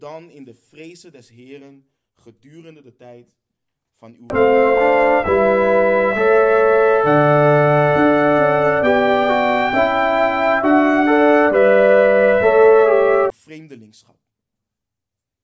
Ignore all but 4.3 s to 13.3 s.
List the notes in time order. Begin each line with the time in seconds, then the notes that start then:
4.30 A3 C4 F5
4.36 C5
4.79 D4
5.24 G3 E4 B4 E5
6.14 A3 A4 C#5
7.04 D3 D5 F#5
7.95 D4
8.37 C#4
8.81 B3 G4 G5
9.28 F#4
9.73 C#4 E4 E5
10.62 D4 F#4 F#5
11.06 A4 D5
11.50 G3 B4 E5
12.40 A3 A4 C#5
12.87 G4